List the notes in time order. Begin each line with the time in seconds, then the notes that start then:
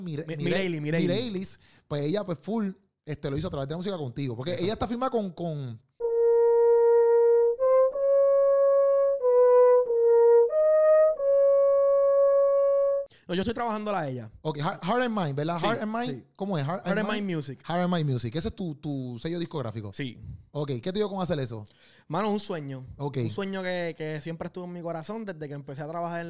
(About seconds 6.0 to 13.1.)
6.00 A#4
7.58 C5
7.92 C#5
9.20 B4
9.86 A#4
10.49 D#5
11.16 C#5